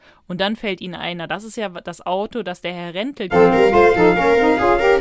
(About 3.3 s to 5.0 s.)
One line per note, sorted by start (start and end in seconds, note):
3.30 3.53 F3
3.30 3.70 C4
3.30 3.52 A4
3.30 5.01 F5
3.52 3.72 G3
3.52 3.73 A#4
3.70 3.94 A3
3.70 3.92 F4
3.70 3.95 C5
3.94 4.16 F3
3.94 4.14 D#4
3.94 4.16 A4
4.14 4.35 A#3
4.14 4.36 C#4
4.14 4.58 A#4
4.35 4.57 C4
4.35 4.59 D#4
4.58 5.01 C#4
4.58 4.79 F4
4.58 4.79 G#4
4.79 5.00 G4
4.79 5.00 A#4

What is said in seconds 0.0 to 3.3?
Und dann fällt ihnen ein, na, das ist ja das Auto, das der Herr Rentel